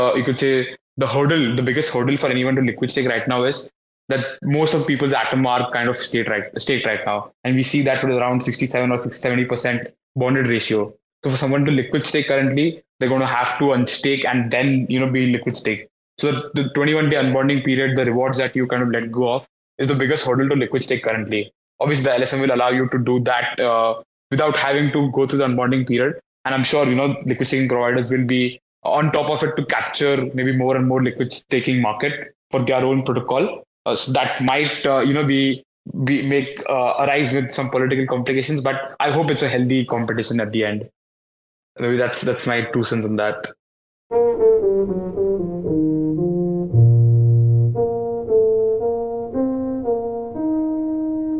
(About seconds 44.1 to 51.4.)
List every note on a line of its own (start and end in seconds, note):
44.11 44.37 A#3
44.38 44.61 A3
44.61 44.87 G3
44.88 45.14 F#3
45.15 45.38 G3
45.38 45.64 F3
45.66 46.17 D#3
46.17 46.69 F3
46.72 47.74 A#2
47.74 48.26 A#3
48.28 48.80 A3
48.80 49.32 A#3
49.33 49.83 C4
49.83 50.35 A#3
50.35 51.39 D#4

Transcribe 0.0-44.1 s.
you could say, the hurdle, the biggest hurdle for anyone to liquid stake right now is that most of people's atom are kind of state right state right now. And we see that with around 67 or 70 percent bonded ratio. So for someone to liquid stake currently, they're going to have to unstake and then you know be liquid stake. So the 21 day unbonding period, the rewards that you kind of let go of, is the biggest hurdle to liquid stake currently. Obviously, the LSM will allow you to do that uh, without having to go through the unbonding period. And I'm sure you know liquid staking providers will be on top of it to capture maybe more and more liquid staking market for their own protocol. Uh, so that might uh, you know be be make uh, arise with some political complications, but I hope it's a healthy competition at the end. Maybe that's that's my two cents on that.